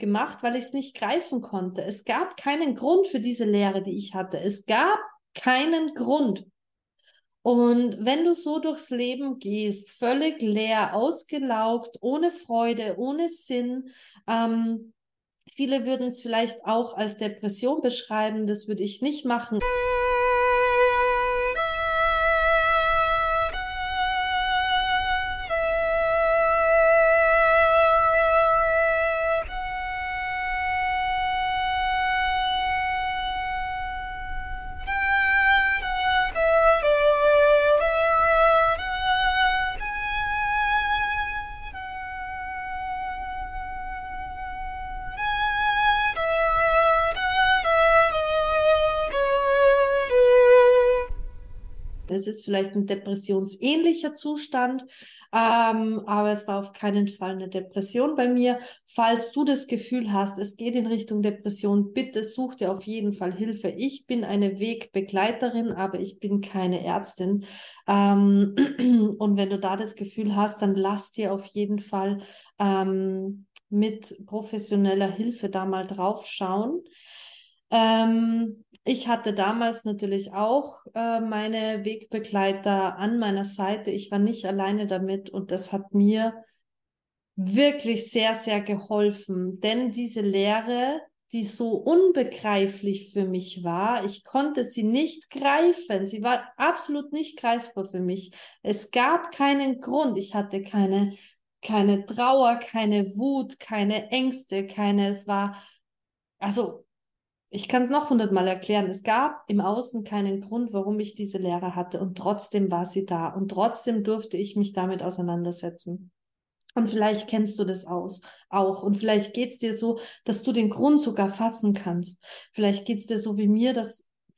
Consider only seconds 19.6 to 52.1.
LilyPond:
\new Staff \with { instrumentName = "violin" } { \time 4/4 \tempo 4 = 61 b'2 e''2 | fis''2 e''2~ | e''2 fis''2~ | fis''2.~ fis''8 g''8~ |
g''8 fis''8 e''8 d''4 e''4 fis''8~ | fis''8 gis''2 fis''4.~ | fis''2 gis''4 e''4 | fis''8 e''8 dis''4 cis''4 b'4 | }